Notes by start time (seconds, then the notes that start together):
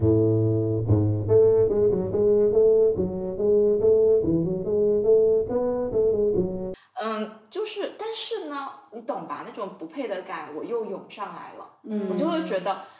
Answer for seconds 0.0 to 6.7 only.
0.00 A2
0.87 G#2
1.28 A3
1.69 G#3
1.90 F#3
2.11 G#3
2.52 A3
2.96 F#3
3.37 G#3
3.80 A3
4.23 E3
4.44 F#3
4.64 G#3
5.03 A3
5.49 B3
5.92 A3
6.12 G#3
6.35 F#3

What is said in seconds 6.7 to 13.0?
嗯，就是但是呢，你懂吧？那种不配得感我又涌上来了，嗯我就会觉得，